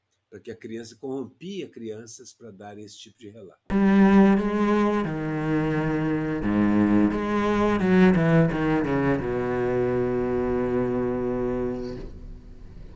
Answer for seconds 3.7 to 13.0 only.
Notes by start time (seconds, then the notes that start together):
3.70 G3
4.37 G#3
5.04 D#3
6.42 G#2
7.11 G#3
7.80 F#3
8.15 E3
8.51 D#3
8.84 C#3
9.19 B2